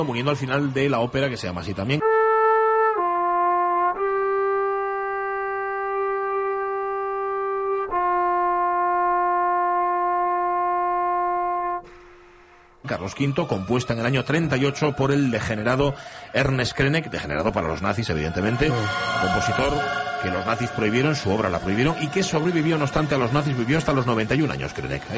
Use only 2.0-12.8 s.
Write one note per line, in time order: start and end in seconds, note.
2.00 2.96 A4
2.96 3.94 F4
3.95 7.89 G4
7.90 11.84 F4